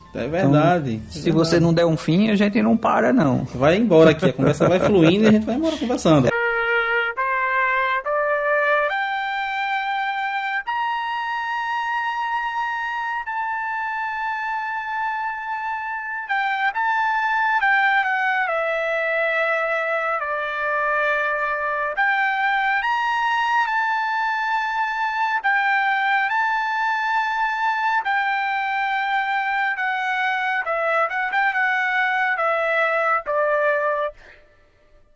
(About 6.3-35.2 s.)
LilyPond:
\new Staff \with { instrumentName = "trumpet" } { \time 4/4 \tempo 4 = 69 ais'4 c''4 d''4 g''4~ | g''4 ais''2. | a''2.~ a''8 g''8 | a''4 g''8 fis''8 e''2 |
d''2 g''4 ais''4 | a''2 g''4 a''4~ | a''4 g''2 fis''4 | e''8 fis''16 g''16 fis''4 e''4 d''4 | }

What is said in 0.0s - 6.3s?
É verdade. Então, se você não der um fim, a gente não para, não. Vai embora aqui, a conversa vai fluindo e a gente vai embora conversando.